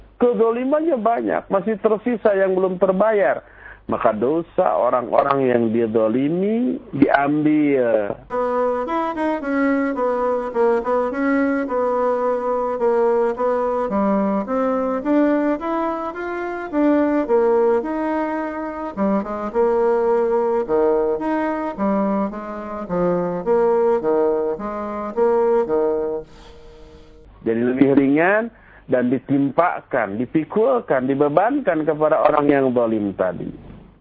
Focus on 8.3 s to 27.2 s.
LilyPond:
\new Staff \with { instrumentName = "bassoon" } { \time 4/4 \tempo 4 = 107 b4 e'8 dis'8 cis'4 b4 | ais8 b8 cis'4 b2 | ais4 b4 g4 c'4 | d'4 e'4 f'4 d'4 |
ais4 dis'2 g8 gis8 | ais2 dis4 dis'4 | g4 gis4 f4 ais4 | dis4 gis4 ais4 dis4 | }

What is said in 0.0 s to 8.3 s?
kezalimannya banyak, masih tersisa yang belum terbayar, maka dosa orang-orang yang dizalimi diambil